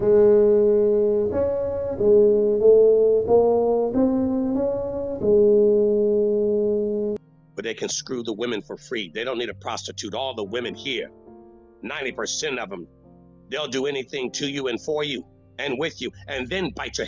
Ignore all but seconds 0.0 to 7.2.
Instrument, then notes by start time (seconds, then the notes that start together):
tuba
0.00 G#3
1.31 C#4
1.98 G#3
2.59 A3
3.27 A#3
3.93 C4
4.54 C#4
5.21 G#3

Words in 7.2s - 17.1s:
But they can screw the women for free. They don't need a prostitute. All the women here, 90% of them, they'll do anything to you and for you and with you, and then bite your